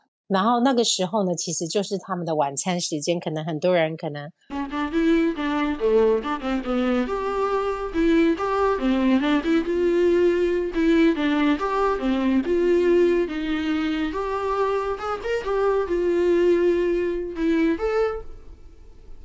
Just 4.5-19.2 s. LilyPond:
\new Staff \with { instrumentName = "viola" } { \time 4/4 \tempo 4 = 140 cis'8 d'8 e'4 d'4 a4 | d'8 c'8 b4 g'2 | e'4 g'4 c'4 d'8 e'8 | f'2~ f'8 e'4 d'8~ |
d'8 g'4 c'4 f'4.~ | f'8 dis'2 g'4.~ | g'8 gis'8 ais'8 g'4 f'4.~ | f'2 e'4 a'4 | }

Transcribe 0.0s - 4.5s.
然后那个时候呢，其实就是他们的晚餐时间，可能很多人可能。